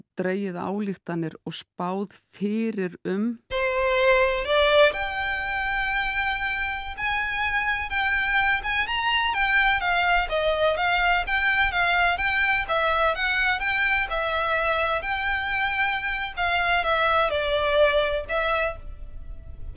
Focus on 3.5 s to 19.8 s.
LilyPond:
\new Staff \with { instrumentName = "violin" } { \time 4/4 \tempo 4 = 126 c''2 d''4 g''4~ | g''2.~ g''16 gis''8.~ | gis''4~ gis''16 g''4. gis''8 ais''8.~ | ais''16 g''4 f''4 dis''4 f''8.~ |
f''16 g''4 f''4 g''4 e''8.~ | e''16 fis''4 g''4 e''4.~ e''16~ | e''16 g''2~ g''8. f''4 | e''4 d''2 e''4 | }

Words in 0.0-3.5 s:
dreyið álíktanir og spáð fyrir um